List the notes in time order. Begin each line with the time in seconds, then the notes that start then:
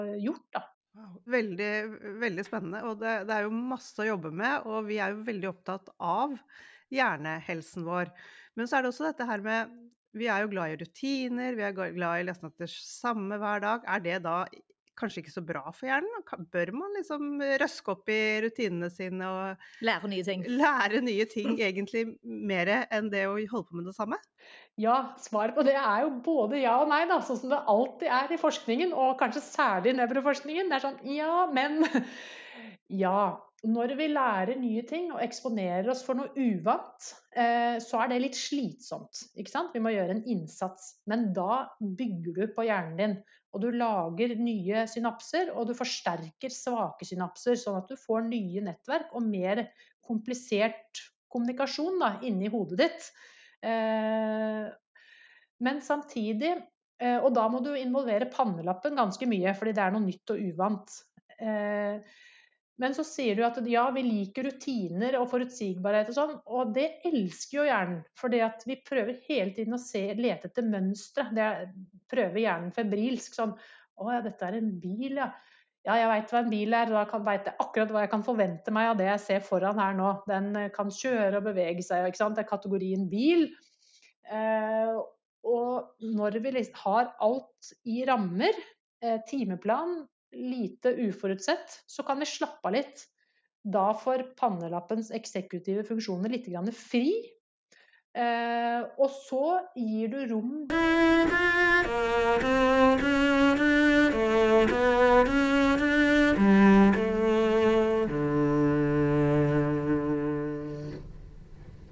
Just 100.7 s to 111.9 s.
100.70 E4
101.30 F4
101.84 A#3
102.41 C4
103.01 C#4
103.57 D4
104.12 A3
104.70 B3
105.26 C#4
105.79 D4
106.36 G3
106.94 A3
108.07 D3